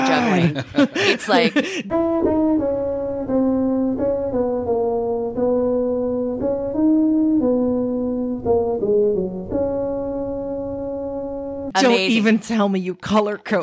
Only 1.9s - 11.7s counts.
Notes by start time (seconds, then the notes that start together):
1.90 E4
2.24 D#4
2.58 C#4
3.28 C4
3.98 C#4
4.32 B3
4.66 A#3
5.35 B3
6.40 C#4
6.74 D#4
7.40 B3
8.45 A#3
8.80 G#3
9.14 F#3
9.51 C#4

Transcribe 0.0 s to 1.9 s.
all juggling. it's like amazing.